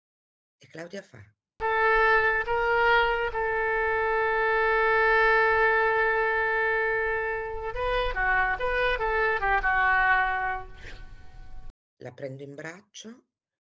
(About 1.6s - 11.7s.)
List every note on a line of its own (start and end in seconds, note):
1.60 2.45 A4
2.46 3.31 A#4
3.33 7.74 A4
7.74 8.14 B4
8.14 8.57 F#4
8.59 8.98 B4
8.98 9.40 A4
9.40 9.61 G4
9.62 10.67 F#4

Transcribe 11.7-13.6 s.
la prendo in braccio,